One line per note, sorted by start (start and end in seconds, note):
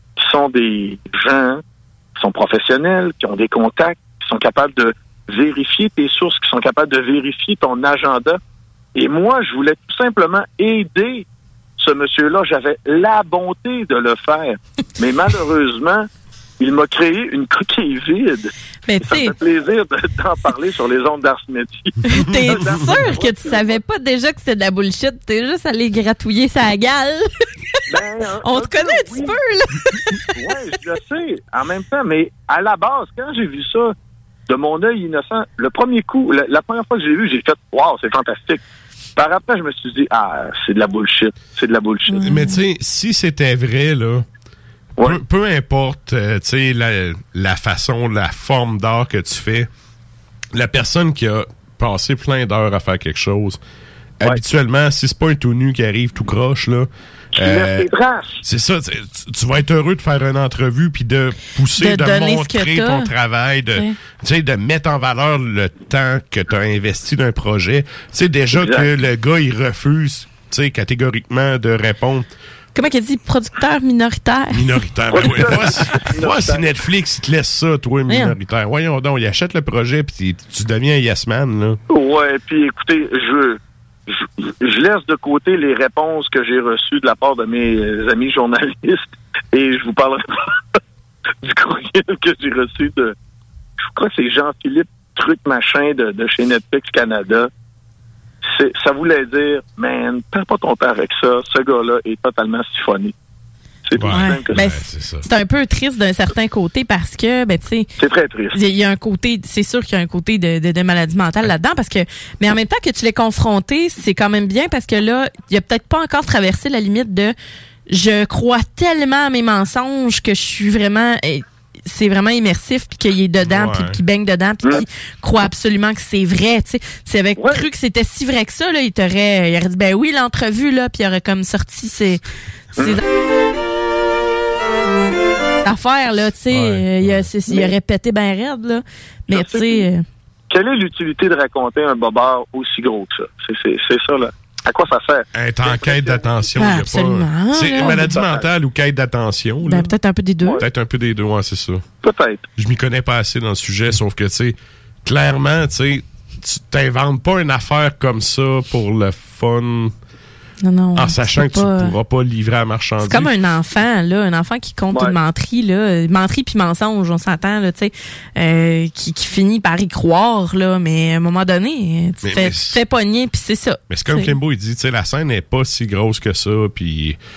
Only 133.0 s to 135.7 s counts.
133.00 133.56 C4
133.00 133.52 D#4
133.00 133.24 G4
133.00 133.53 C5
133.27 133.53 A4
133.52 134.59 A#3
133.52 134.58 F4
133.52 135.14 A#4
133.52 134.58 D5
134.58 134.85 A3
134.58 135.08 G4
134.58 135.11 E5
134.85 135.11 G3
135.08 135.37 A3
135.08 135.35 F4
135.08 135.64 F5
135.15 135.39 C5
135.37 135.63 B3
135.37 135.65 D4
135.37 135.65 D5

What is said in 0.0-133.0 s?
qui sont des gens qui sont professionnels, qui ont des contacts, qui sont capables de vérifier tes sources, qui sont capables de vérifier ton agenda Et moi, je voulais tout simplement aider ce monsieur-là. J'avais la bonté de le faire. Mais malheureusement, il m'a créé une coquille vide. Mais ça me fait plaisir de- d'en parler sur les ondes d'Ars Medi. T'es sûr que tu savais pas déjà que c'était de la bullshit? T'es juste allé gratouiller sa gale? Ben, On te connaît un petit peu, là. Oui, je le sais. En même temps, mais à la base, quand j'ai vu ça de mon œil innocent, le premier coup, la, la première fois que j'ai vu, j'ai fait Waouh, c'est fantastique. Par après, je me suis dit Ah, c'est de la bullshit. C'est de la bullshit. Mais tu sais, si c'était vrai, là, peu, peu importe, euh, tu sais, la, la façon, la forme d'art que tu fais, la personne qui a passé plein d'heures à faire quelque chose, habituellement, si c'est pas un tout nu qui arrive tout croche, là, euh, c'est ça, tu, vas être heureux de faire une entrevue puis de pousser, De montrer ton travail, de, Ouais. tu sais, de mettre en valeur le temps que tu as investi d'un projet. Tu sais, déjà Exact. que le gars, il refuse, tu sais, catégoriquement de répondre Comment qu'elle dit? Producteur minoritaire. minoritaire. Ben ouais, vois si- si Netflix il te laisse ça, toi, minoritaire. Voyons donc, il achète le projet puis tu deviens un yes man, là. Ouais, puis écoutez, je, je, laisse de côté les réponses que j'ai reçues de la part de mes amis journalistes et je vous parlerai du courriel que j'ai reçu de, je crois que c'est Jean-Philippe Truc Machin de, chez Netflix Canada. Ça voulait dire, man, perds pas ton temps avec ça, ce gars-là est totalement siphonné. C'est Ben, c'est un peu triste d'un certain côté parce que, ben, tu sais. C'est très triste. Il y a- il y a un côté, c'est sûr qu'il y a un côté de, de, de maladie mentale là-dedans parce que, mais en même temps que tu l'es confronté, c'est quand même bien parce que là, il a peut-être pas encore traversé la limite de je crois tellement à mes mensonges que je suis vraiment, eh, c'est vraiment immersif puis qu'il est dedans Ouais. puis qu'il baigne dedans puis qu'il croit absolument que c'est vrai, tu sais. S'il avait cru que c'était si vrai que ça, là, il t'aurait, il aurait dit ben oui, l'entrevue, là, puis il aurait comme sorti ses, ses Mm.